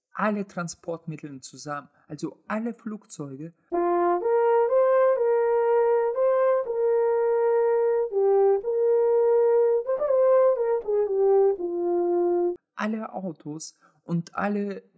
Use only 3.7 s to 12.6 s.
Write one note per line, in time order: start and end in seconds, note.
3.72 4.21 F4
4.21 4.68 A#4
4.68 5.16 C5
5.16 6.14 A#4
6.14 6.64 C5
6.66 8.11 A#4
8.11 8.60 G4
8.63 9.85 A#4
9.85 9.97 C5
9.99 10.08 D5
10.08 10.56 C5
10.56 10.80 A#4
10.84 11.06 G#4
11.06 11.55 G4
11.58 12.56 F4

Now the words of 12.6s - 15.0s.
alle Autos und alle